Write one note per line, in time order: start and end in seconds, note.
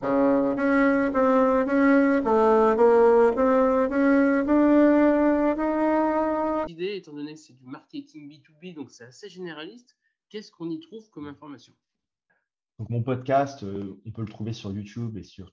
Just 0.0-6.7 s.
0.02 0.56 C#3
0.56 1.11 C#4
1.13 1.66 C4
1.66 2.21 C#4
2.24 2.76 A3
2.76 3.32 A#3
3.36 3.89 C4
3.89 4.44 C#4
4.46 5.56 D4
5.56 6.67 D#4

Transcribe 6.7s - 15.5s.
idées, étant donné que c'est du marketing B2B, donc c'est assez généraliste. Qu'est-ce qu'on y trouve comme information? Donc, mon podcast, euh, on peut le trouver sur YouTube et sur